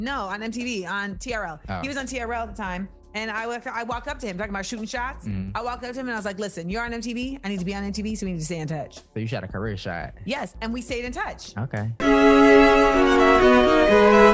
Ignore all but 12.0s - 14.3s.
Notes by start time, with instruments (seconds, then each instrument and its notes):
12.00 cello C#4, viola C#4, violin G#4 E5
12.93 cello A#3, violin F#4
13.06 violin F#5
13.19 violin E5
13.41 cello B3, viola B3, violin D#5
13.64 cello A#3, viola D#4
13.87 cello G#3, viola G#4, violin B4
14.11 violin E5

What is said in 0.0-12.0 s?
no, on MTV, on TRL. Oh. He was on TRL at the time. And I walked, I walked up to him talking about shooting shots. Mm-hmm. I walked up to him and I was like, listen, you're on MTV. I need to be on MTV, so we need to stay in touch. So you shot a career shot. Yes. And we stayed in touch. Okay.